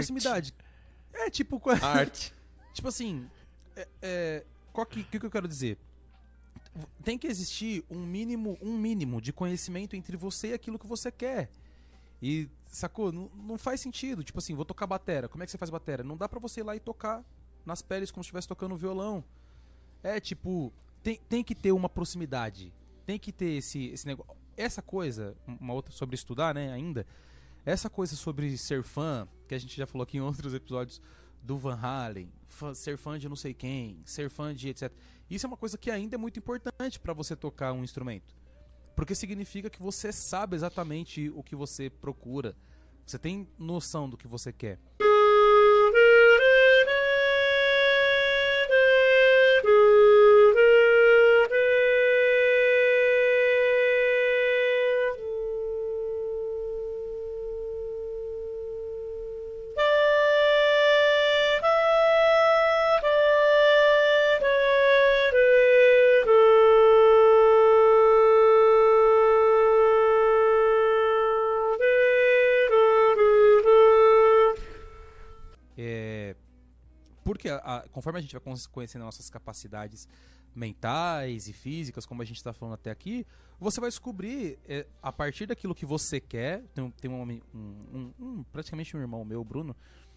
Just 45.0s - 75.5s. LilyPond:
\new Staff \with { instrumentName = "clarinet" } { \time 4/4 \tempo 4 = 65 gis'4 ais'8 c''8 cis''2 | c''4 gis'4 ais'4 b'4~ | b'2. a'4~ | a'1 |
d''2 e''4. d''8~ | d''4 cis''4 b'4 a'4~ | a'1~ | a'4 b'4 a'8 gis'8 a'4 | }